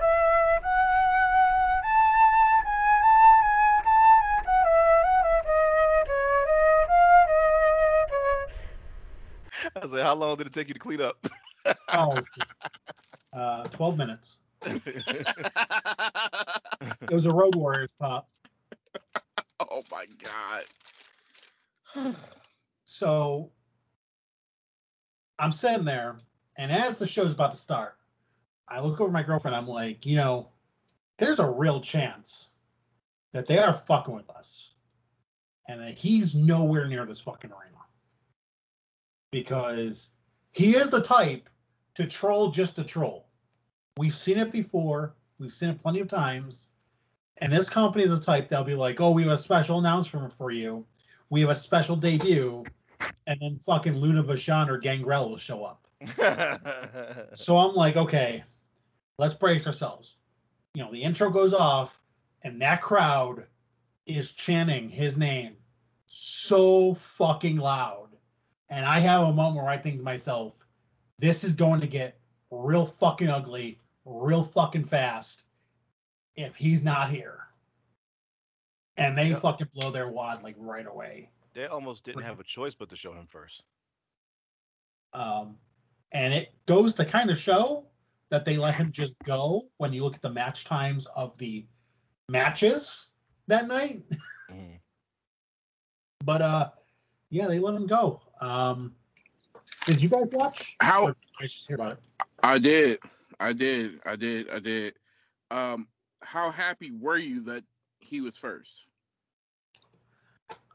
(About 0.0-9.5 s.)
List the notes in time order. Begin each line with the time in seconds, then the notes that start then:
0.00 E5
0.62 F#5
1.82 A5
2.64 G#5
3.01 A5
3.41 G#5
3.85 A5
4.21 G#5
4.45 F#5
4.64 E5
5.03 F#5
5.22 E5
5.44 D#5
6.07 C#5
6.46 D#5
6.87 F5
7.26 D#5
8.09 C#5